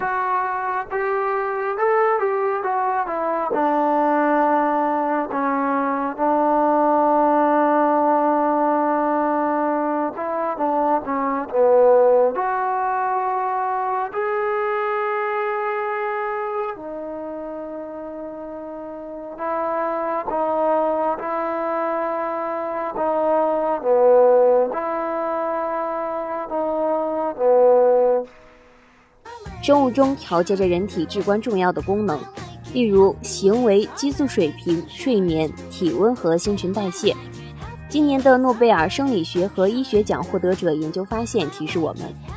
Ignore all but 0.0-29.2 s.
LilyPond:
\new Staff \with { instrumentName = "trombone" } { \time 4/4 \tempo 4 = 68 fis'4 g'4 a'8 g'8 fis'8 e'8 | d'2 cis'4 d'4~ | d'2.~ d'8 e'8 | d'8 cis'8 b4 fis'2 |
gis'2. dis'4~ | dis'2 e'4 dis'4 | e'2 dis'4 b4 | e'2 dis'4 b4 | }